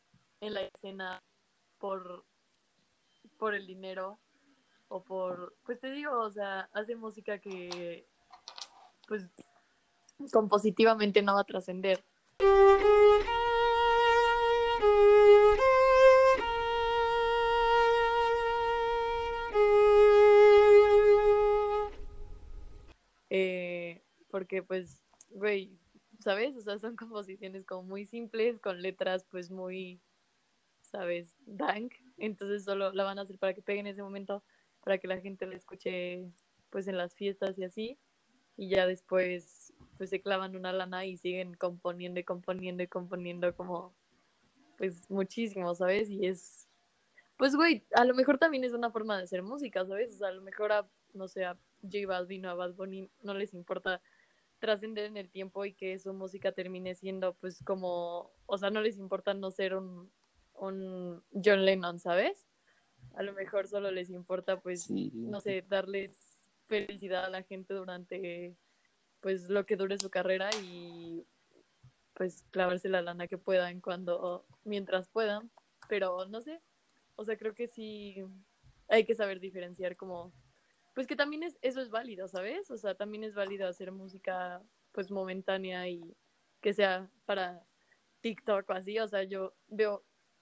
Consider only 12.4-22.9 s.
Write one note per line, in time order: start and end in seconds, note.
12.40 12.79 G4
12.82 13.21 G#4
13.25 14.79 A#4
14.79 15.58 G#4
15.58 16.37 C5
16.39 19.51 A#4
19.51 21.88 G#4